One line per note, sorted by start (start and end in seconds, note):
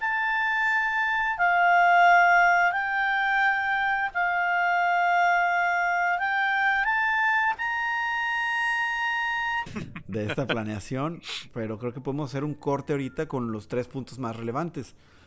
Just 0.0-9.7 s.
0.00 1.38 A5
1.38 2.71 F5
2.71 4.09 G5
4.14 6.18 F5
6.18 6.84 G5
6.84 7.53 A5
7.58 9.65 A#5